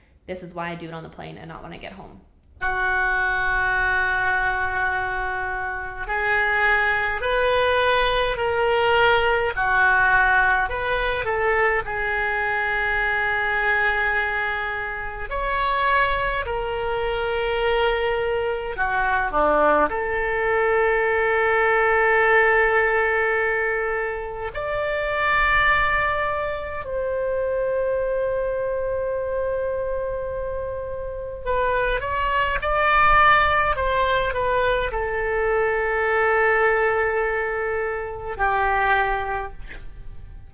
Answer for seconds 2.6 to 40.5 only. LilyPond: \new Staff \with { instrumentName = "oboe" } { \time 4/4 \tempo 4 = 52 fis'2. gis'4 | b'4 ais'4 fis'4 b'8 a'8 | gis'2. cis''4 | ais'2 fis'8 d'8 a'4~ |
a'2. d''4~ | d''4 c''2.~ | c''4 b'8 cis''8 d''4 c''8 b'8 | a'2. g'4 | }